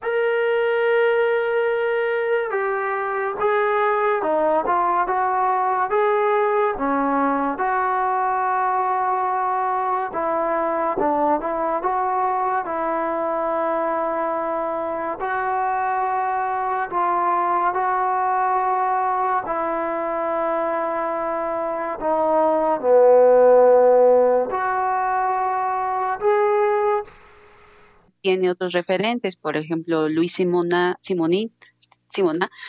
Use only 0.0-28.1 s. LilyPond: \new Staff \with { instrumentName = "trombone" } { \time 4/4 \tempo 4 = 71 ais'2. g'4 | gis'4 dis'8 f'8 fis'4 gis'4 | cis'4 fis'2. | e'4 d'8 e'8 fis'4 e'4~ |
e'2 fis'2 | f'4 fis'2 e'4~ | e'2 dis'4 b4~ | b4 fis'2 gis'4 | }